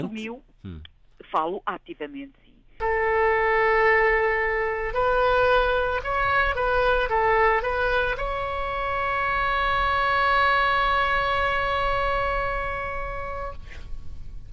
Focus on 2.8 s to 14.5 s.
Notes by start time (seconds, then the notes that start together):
2.80 A4
4.93 B4
6.03 C#5
6.55 B4
7.09 A4
7.62 B4
8.17 C#5